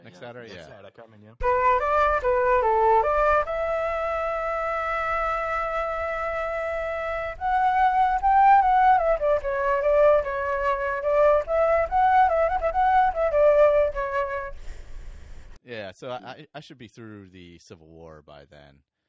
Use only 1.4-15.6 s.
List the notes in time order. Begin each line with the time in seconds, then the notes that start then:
1.41 B4
1.79 D5
2.22 B4
2.61 A4
3.03 D5
3.45 E5
7.37 F#5
8.21 G5
8.61 F#5
8.97 E5
9.19 D5
9.42 C#5
9.82 D5
10.23 C#5
11.02 D5
11.46 E5
11.89 F#5
12.28 E5
12.48 F#5
12.60 E5
12.71 F#5
13.13 E5
13.31 D5
13.93 C#5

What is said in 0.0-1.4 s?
Next yeah. Saturday, That's yeah. sad, I come in, yeah.